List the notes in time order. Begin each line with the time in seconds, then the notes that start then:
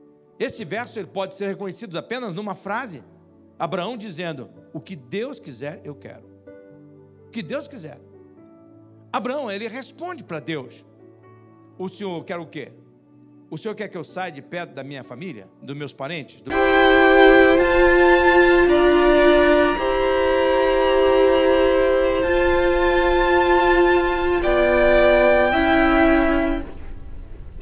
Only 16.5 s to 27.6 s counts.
16.50 E4 G4 C5 G5
17.57 F4 A5
18.66 D4 D5 A#5
19.77 E4 G4 C5
22.22 F4 A5
24.42 B3 D5 G5
25.51 C#4 E4 E5